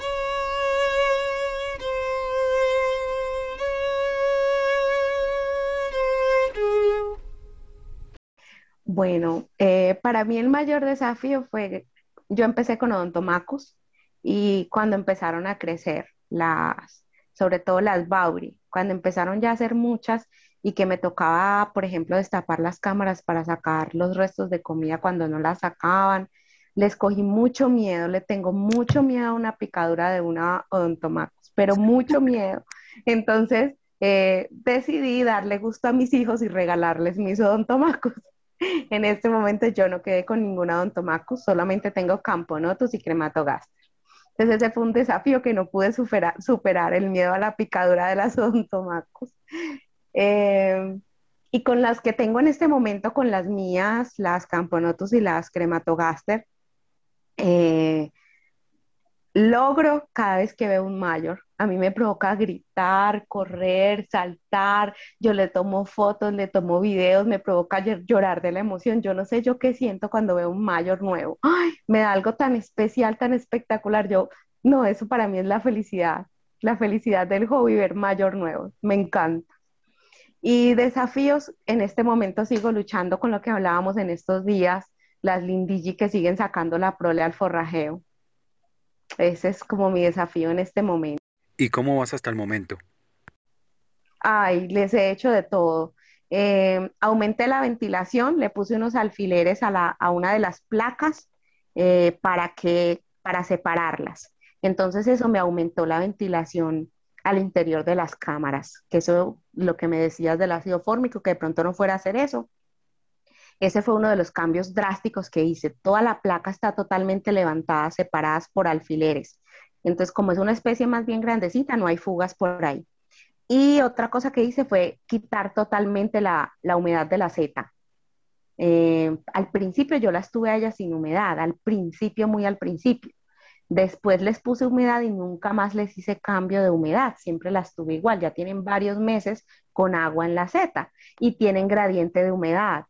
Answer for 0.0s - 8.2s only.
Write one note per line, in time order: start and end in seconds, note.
0.00 1.78 C#5
1.80 3.58 C5
3.58 5.91 C#5
5.91 6.50 C5
6.55 7.14 G#4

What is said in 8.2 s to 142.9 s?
Bueno, eh, para mí el mayor desafío fue, yo empecé con odontomacos y cuando empezaron a crecer las, sobre todo las Bauri, cuando empezaron ya a ser muchas y que me tocaba, por ejemplo, destapar las cámaras para sacar los restos de comida cuando no las sacaban, les cogí mucho miedo, le tengo mucho miedo a una picadura de una odontomacos, pero mucho miedo. Entonces, eh, decidí darle gusto a mis hijos y regalarles mis odontomacos. En este momento yo no quedé con ninguna odontomacus, solamente tengo camponotus y crematogaster. Entonces ese fue un desafío que no pude superar, superar el miedo a la picadura de las odontomacus. Eh, y con las que tengo en este momento, con las mías, las camponotus y las crematogaster, eh, logro cada vez que veo un mayor. A mí me provoca gritar, correr, saltar. Yo le tomo fotos, le tomo videos, me provoca llorar de la emoción. Yo no sé yo qué siento cuando veo un mayor nuevo. Me da algo tan especial, tan espectacular. Yo, no, eso para mí es la felicidad, la felicidad del hobby ver mayor nuevo. Me encanta. Y desafíos, en este momento sigo luchando con lo que hablábamos en estos días, las lindigi que siguen sacando la prole al forrajeo ese es como mi desafío en este momento. ¿Y cómo vas hasta el momento? Ay, les he hecho de todo. Eh, aumenté la ventilación, le puse unos alfileres a, la, a una de las placas eh, para, que, para separarlas. Entonces eso me aumentó la ventilación al interior de las cámaras, que eso lo que me decías del ácido fórmico, que de pronto no fuera a hacer eso, ese fue uno de los cambios drásticos que hice. Toda la placa está totalmente levantada, separadas por alfileres. Entonces, como es una especie más bien grandecita, no hay fugas por ahí. Y otra cosa que hice fue quitar totalmente la, humedad de la seta. Eh, al principio yo la estuve a ella sin humedad, al principio, muy al principio. Después les puse humedad y nunca más les hice cambio de humedad, siempre las tuve igual, ya tienen varios meses con agua en la seta y tienen gradiente de humedad.